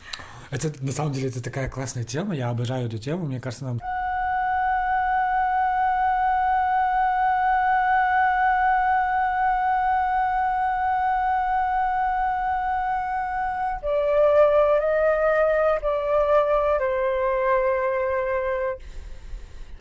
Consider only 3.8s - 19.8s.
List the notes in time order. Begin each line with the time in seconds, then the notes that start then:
3.80 F#5
13.82 D5
14.80 D#5
15.81 D5
16.79 C5